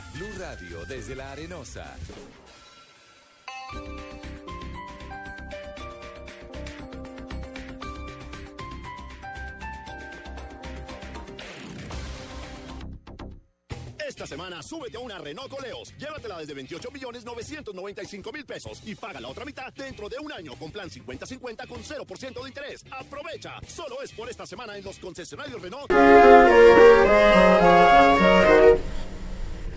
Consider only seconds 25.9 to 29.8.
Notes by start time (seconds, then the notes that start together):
25.90 C#4 F4 G#4 F5
26.21 C4
26.46 A#3 A#4 C#5
26.78 G4
27.03 G#3 G#4 C5 D#5
27.33 F#3
27.59 F3 C#5 F5
27.90 C#3
28.17 F#3 A#4 D#5
28.44 D#3 F#4 C5
28.62 A#4